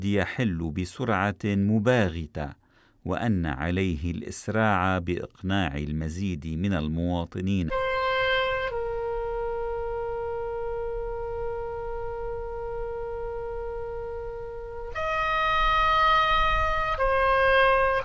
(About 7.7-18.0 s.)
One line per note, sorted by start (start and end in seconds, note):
7.70 8.71 C5
8.71 14.92 A#4
14.94 16.98 D#5
16.98 18.01 C5